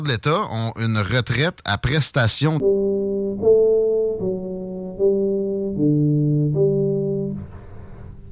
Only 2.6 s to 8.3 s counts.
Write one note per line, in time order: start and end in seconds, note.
2.60 3.38 G3
3.41 4.19 A3
4.19 4.97 F#3
4.98 5.76 G3
5.76 6.54 D3
6.54 7.32 G3